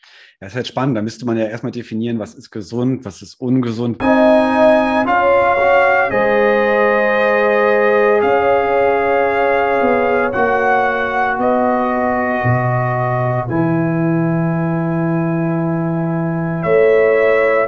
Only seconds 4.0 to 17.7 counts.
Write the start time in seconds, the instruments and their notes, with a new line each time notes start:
4.00 tuba C4, trombone D#4, horn D#5, trumpet G#5
5.05 tuba C#4, trombone F4, horn C#5, trumpet F5
5.59 trombone F#4
6.10 tuba G#3, trombone G#4, horn C5, trumpet D#5
8.21 tuba C#4, horn C#5, trumpet F5
9.81 tuba B3
10.32 tuba A#3, trombone F#4, trumpet F#5
11.36 tuba B3, horn B4, trumpet D#5
12.43 tuba B2
13.48 tuba E3, trombone E4, trumpet G#5
16.62 tuba A3, horn C#5, trumpet E5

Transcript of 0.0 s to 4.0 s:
Ja, ist halt spannend. Da müsste man ja erstmal definieren, was ist gesund, was ist ungesund.